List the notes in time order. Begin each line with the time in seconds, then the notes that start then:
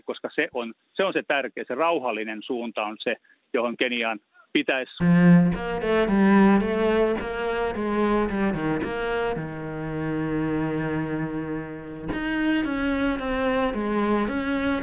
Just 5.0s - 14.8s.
5.00 F3
5.54 A#3
5.81 A3
6.08 G3
6.61 A3
7.20 A#3
7.74 G#3
8.29 G3
8.53 D#3
8.83 A#3
9.35 D#3
12.13 D#4
12.64 C#4
13.19 C4
13.73 G#3
14.28 C#4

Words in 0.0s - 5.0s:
koska se on, se on se tärkeä, se rauhallinen suunta on se, johon Keniaan pitäisi